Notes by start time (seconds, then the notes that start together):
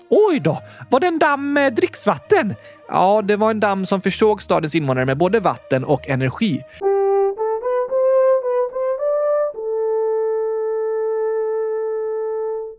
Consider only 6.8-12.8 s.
6.81 G4
7.37 A4
7.61 B4
7.89 C5
8.42 B4
8.71 C5
8.98 D5
9.54 A4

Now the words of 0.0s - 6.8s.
Oj då! Var det en damm med dricksvatten? Ja, det var en damm som försåg stadens invånare med både vatten och energi.